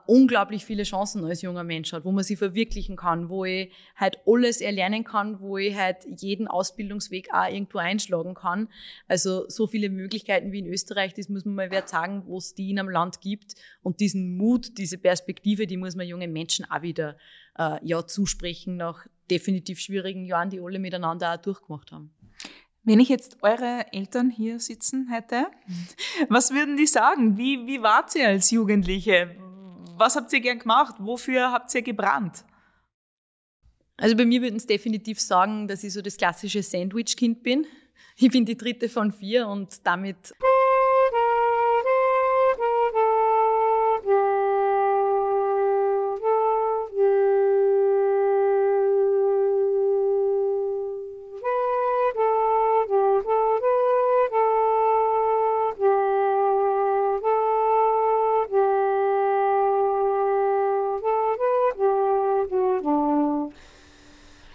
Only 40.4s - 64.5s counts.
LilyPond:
\new Staff \with { instrumentName = "saxophone" } { \time 4/4 \tempo 4 = 83 c''4 ais'4 c''4 ais'8 a'8~ | a'4 g'2. | a'4 g'2.~ | g'2.~ g'16 b'8.~ |
b'16 a'4 g'8 a'8 b'4 a'8.~ | a'4~ a'16 g'2 a'8.~ | a'4 g'2.~ | g'8 a'8 b'8 g'4 fis'8 d'4 | }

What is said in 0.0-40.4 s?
unglaublich viele Chancen als junger Mensch hat, wo man sie verwirklichen kann, wo ich halt alles erlernen kann, wo ich halt jeden Ausbildungsweg auch irgendwo einschlagen kann. Also so viele Möglichkeiten wie in Österreich, das muss man mal wieder sagen, wo es die in einem Land gibt. Und diesen Mut, diese Perspektive, die muss man jungen Menschen auch wieder äh, ja zusprechen nach definitiv schwierigen Jahren, die alle miteinander auch durchgemacht haben. Wenn ich jetzt eure Eltern hier sitzen hätte, was würden die sagen? Wie, wie wart ihr als Jugendliche? Was habt ihr gern gemacht? Wofür habt ihr gebrannt? Also bei mir würden sie definitiv sagen, dass ich so das klassische Sandwich-Kind bin. Ich bin die dritte von vier und damit,